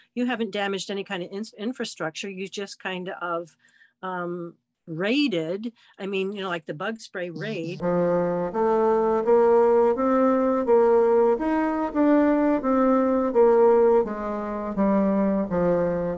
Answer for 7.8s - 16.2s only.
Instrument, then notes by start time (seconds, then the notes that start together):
bassoon
7.80 F3
8.52 A3
9.24 A#3
9.95 C4
10.66 A#3
11.38 D#4
11.93 D4
12.61 C4
13.33 A#3
14.04 G#3
14.75 G3
15.49 F3